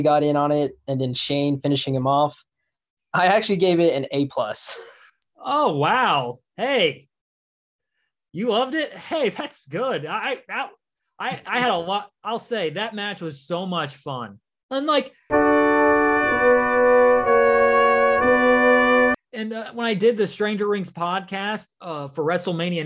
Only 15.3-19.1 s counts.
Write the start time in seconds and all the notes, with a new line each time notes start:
15.30 D4 F#4 A4 D5
16.28 B3 B4
17.23 A#3 C#5
18.18 B3 B4 D5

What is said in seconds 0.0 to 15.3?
got in on it, and then Shane finishing him off. I actually gave it an A plus. Oh wow! Hey, you loved it. Hey, that's good. I that I I had a lot. I'll say that match was so much fun. And like,